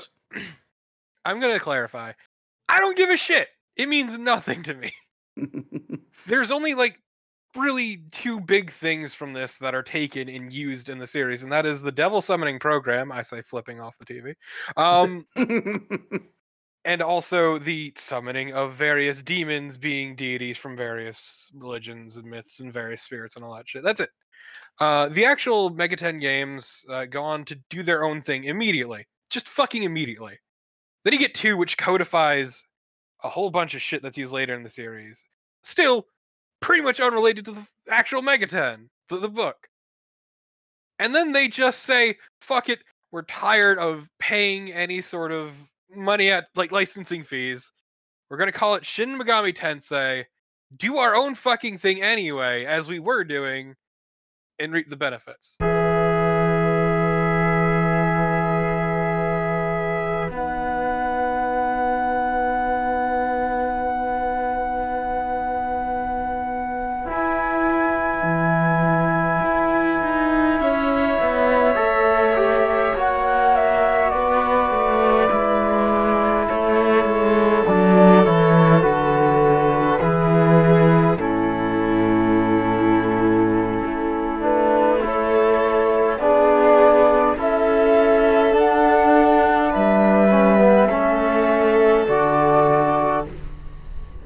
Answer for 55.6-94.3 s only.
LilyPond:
<<
  \new Staff \with { instrumentName = "flute" } { \time 4/4 \tempo 4 = 51 e''1 | fis''1~ | fis''4.~ fis''16 gis''2~ gis''16~ | gis''8. e''2 fis''8 e''8 d''16~ |
d''4.~ d''16 cis''4 d''8 cis''8 b'16~ | b'4.~ b'16 a'2~ a'16~ | a'8 b'8 cis''4 d''4 e''4 | fis''4 e''2 d''4 | }
  \new Staff \with { instrumentName = "violin" } { \time 4/4 b'1~ | b'1~ | b'1~ | b'8. cis''2. b'16~ |
b'4.~ b'16 a'2~ a'16~ | a'8. gis'4 e'2~ e'16~ | e'4 a'4 gis'4 a'4~ | a'4 b'4 a'2 | }
  \new Staff \with { instrumentName = "trombone" } { \time 4/4 gis'1 | dis'1~ | dis'4.~ dis'16 e'2~ e'16~ | e'4.~ e'16 a'8 g'8 fis'4~ fis'16~ |
fis'8. e'2 d'8 e'8 fis'16~ | fis'8. e'4 cis'2~ cis'16~ | cis'8 d'8 e'4 d'4 e'4 | d'4. cis'16 b16 cis'4 fis'4 | }
  \new Staff \with { instrumentName = "cello" } { \time 4/4 e1 | b1~ | b4.~ b16 e'4 e4 e'16~ | e'16 dis'8 cis'8 b8 a4 ais4 b16~ |
b16 a8 gis4 a8 gis8 fis8 e8 d16~ | d8. e4 a,2~ a,16 | a2 b4 cis'4 | d'4 g4 a4 d4 | }
>>